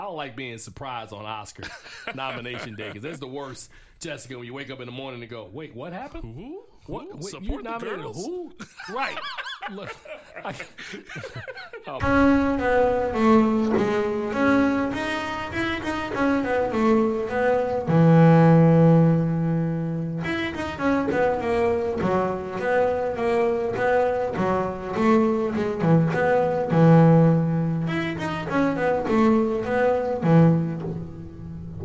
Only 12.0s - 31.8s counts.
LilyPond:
\new Staff \with { instrumentName = "double bass" } { \time 4/4 \tempo 4 = 102 cis'4 b4 a4 gis4 | cis'4 dis'4 e'8 dis'8 cis'8 b8 | a4 b4 e2~ | e2 e'8 dis'8 cis'8 b8 |
ais4 fis4 b4 ais4 | b4 fis4 a4 gis8 e8 | b4 e2 e'8 dis'8 | cis'8 b8 a4 b4 e4 | }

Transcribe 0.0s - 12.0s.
don't like being surprised on Oscar nomination day because that's the worst. Jessica, when you wake up in the morning and go, "Wait, what happened? Who? What? Who? wait, Support you nominated who? Right. Look. I- oh